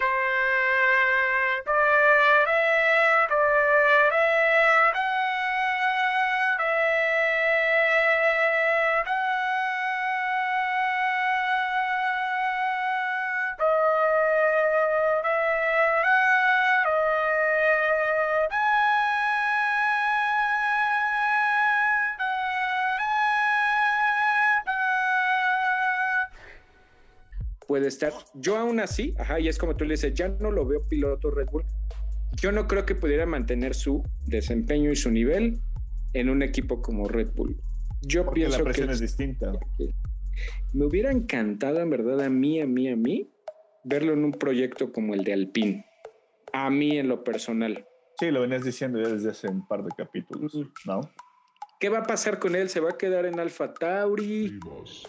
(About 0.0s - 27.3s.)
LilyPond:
\new Staff \with { instrumentName = "trumpet" } { \time 4/4 \tempo 4 = 73 c''2 d''4 e''4 | d''4 e''4 fis''2 | e''2. fis''4~ | fis''1~ |
fis''8 dis''2 e''4 fis''8~ | fis''8 dis''2 gis''4.~ | gis''2. fis''4 | gis''2 fis''2 | }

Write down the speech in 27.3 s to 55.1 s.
puede estar. Yo aún así, ajá, y es como tú le dices, ya no lo veo piloto Red Bull. Yo no creo que pudiera mantener su desempeño y su nivel en un equipo como Red Bull. Yo pienso la presión es distinta. Me hubiera encantado, en verdad, a mí, a mí, a mí, verlo en un proyecto como el de Alpine. A mí en lo personal. Sí, lo venías diciendo ya desde hace un par de capítulos, ¿no? ¿Qué va a pasar con él? ¿Se va a quedar en Alfa Tauri?